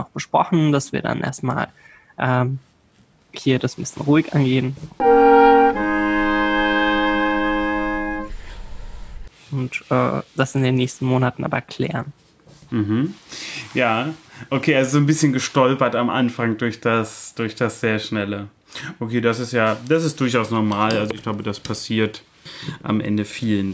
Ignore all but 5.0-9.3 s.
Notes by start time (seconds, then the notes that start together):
5.00 A#3 C#4 A#4 G5
5.72 G#3 D#4 C5 G#5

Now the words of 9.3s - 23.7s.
und äh, das in den nächsten Monaten aber klären. Mhm. Ja, okay, also so ein bisschen gestolpert am Anfang durch das, durch das sehr schnelle. Okay, das ist ja, das ist durchaus normal. Also ich glaube, das passiert am Ende vielen.